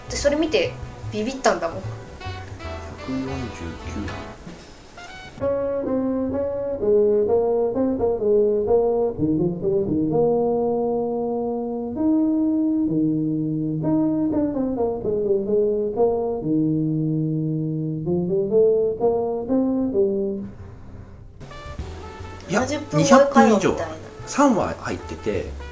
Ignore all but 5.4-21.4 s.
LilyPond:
\new Staff \with { instrumentName = "tuba" } { \time 4/4 \tempo 4 = 128 cis'4 c'4 cis'4 gis4 | ais4 c'8 ais8 gis4 ais4 | dis8 f8 g8 dis8 ais2~ | ais2 dis'2 |
dis2 dis'4 d'8 c'8 | ais8 gis8 g8 gis4 ais4 dis8~ | dis2. f8 g8 | a4 ais4 c'4 g4 | }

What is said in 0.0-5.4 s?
でそれ見てビビったんだもん。149